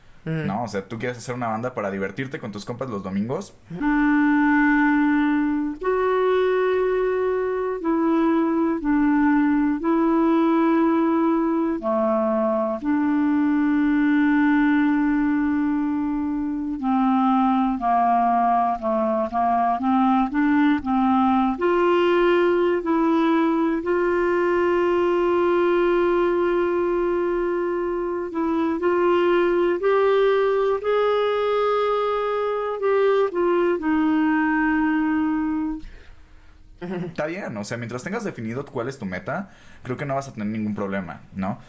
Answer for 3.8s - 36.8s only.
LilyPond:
\new Staff \with { instrumentName = "clarinet" } { \time 4/4 \tempo 4 = 60 d'2 fis'2 | e'4 d'4 e'2 | a4 d'2.~ | d'4 c'4 ais4 a8 ais8 |
c'8 d'8 c'8. f'4~ f'16 e'4 | f'1~ | f'8 e'8 f'4 g'4 gis'4~ | gis'4 g'8 f'8 dis'2 | }